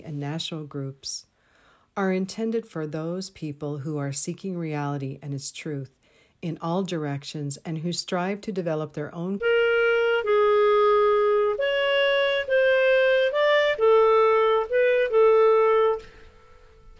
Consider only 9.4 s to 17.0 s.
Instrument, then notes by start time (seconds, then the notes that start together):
clarinet
9.40 A#4
10.23 G#4
11.58 C#5
12.47 C5
13.32 D5
13.78 A4
14.69 B4
15.10 A4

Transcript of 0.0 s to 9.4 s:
and national groups, are intended for those people who are seeking reality and its truth in all directions and who strive to develop their own